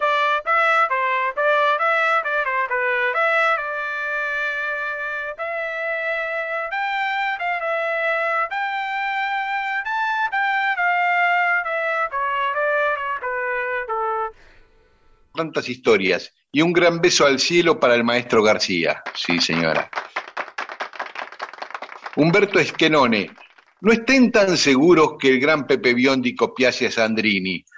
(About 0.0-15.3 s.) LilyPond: \new Staff \with { instrumentName = "trumpet" } { \time 4/4 \tempo 4 = 134 d''4 e''4 c''4 d''4 | e''4 d''8 c''8 b'4 e''4 | d''1 | e''2. g''4~ |
g''8 f''8 e''2 g''4~ | g''2 a''4 g''4 | f''2 e''4 cis''4 | d''4 cis''8 b'4. a'4 | }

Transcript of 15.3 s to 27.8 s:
tantas historias y un gran beso al cielo para el maestro García. Sí, señora. Humberto Esquenone, no estén tan seguros que el gran Pepe Biondi copiase a Sandrini.